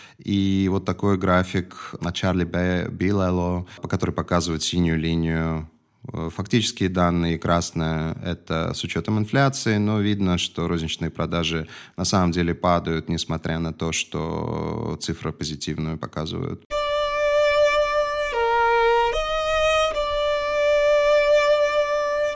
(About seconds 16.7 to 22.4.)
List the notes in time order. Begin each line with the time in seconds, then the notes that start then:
16.70 D5
18.32 A#4
19.12 D#5
19.94 D5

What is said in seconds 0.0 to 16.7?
И вот такой график на Чарли по который показывает синюю линию фактические данные красное– это с учетом инфляции, но видно, что розничные продажи на самом деле падают, несмотря на то, что цифры позитивную показывают.